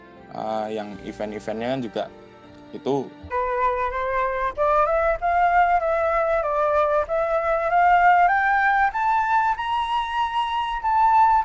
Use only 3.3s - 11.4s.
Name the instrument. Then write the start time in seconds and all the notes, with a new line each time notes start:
flute
3.30 B4
3.90 C5
4.56 D5
4.86 E5
5.20 F5
5.80 E5
6.42 D5
7.07 E5
7.69 F5
8.27 G5
8.92 A5
9.56 A#5
10.82 A5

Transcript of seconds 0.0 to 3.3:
uh, yang event-eventnya kan juga itu